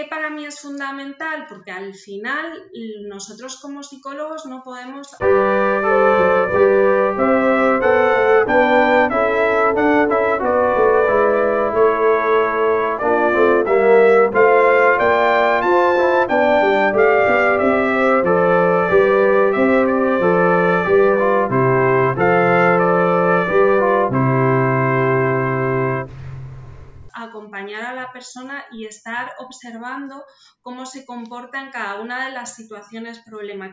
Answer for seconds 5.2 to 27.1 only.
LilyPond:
<<
  \new Staff \with { instrumentName = "trumpet" } { \time 4/4 \tempo 4 = 92 d''2. e''4 | fis''4 g''4 e''4 fis''8 e''8 | d''2 cis''2 | d''4 e''4 f''4 g''4 |
a''4 g''4 f''4 e''4 | d''2 e''8 d''4.~ | d''4 c''4 f''4 d''4~ | d''4 c''2. | }
  \new Staff \with { instrumentName = "horn" } { \time 4/4 b'4 c''4 b'4 c''4~ | c''4 b'4 a'2 | b'2 a'2 | f'4 ais'4 c''4 d''4 |
c''4 d''2~ d''8 c''8~ | c''4 b'4 c''2 | b'4 g'4 c''2 | b'4 g'2. | }
  \new Staff \with { instrumentName = "trombone" } { \time 4/4 g'4 a'4 g'2 | a'4 d'4 e'4 d'8 e'8 | fis'4 e'2. | d'8 c'8 ais4 f'2~ |
f'8 e'8 d'4 g'2 | a'4 g'2 a'4 | g'8 f'8 e'4 a'2 | g'8 f'8 e'2. | }
  \new Staff \with { instrumentName = "tuba" } { \time 4/4 g4. fis8 g4 c'4 | b8 a8 b4 cis'4 d'8 cis'8 | b8 a8 gis4 a2 | ais8 a8 g4 a4 ais4 |
f'4 b8 g8 a8 b8 c'4 | f4 g4 c'4 f4 | g4 c4 f2 | g4 c2. | }
>>